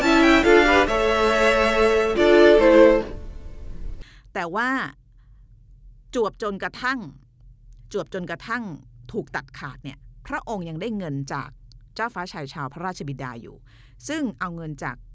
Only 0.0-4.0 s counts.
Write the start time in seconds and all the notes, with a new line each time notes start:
0.00 C#4 E4 E5 A5
0.22 G5
0.43 D4 F4 A4 F5
0.64 G4 B4
0.86 A3 A4 C#5 E5
2.15 D4 F4 A4 D5
2.57 A3 E4 C5